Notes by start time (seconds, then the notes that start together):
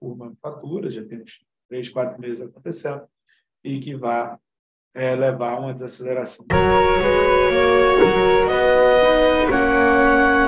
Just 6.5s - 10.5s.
6.50 F#3 F#4 A#4 C#5
7.01 G#3 B4
7.49 A#3 C#5
7.99 F#3 A#4
8.46 B3 B4 D#5
9.01 D#4
9.49 A#3 C#4 C#5 F#5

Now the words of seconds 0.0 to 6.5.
por manufaturas, já temos três, quatro meses acontecendo, e que vai é, levar a uma desaceleração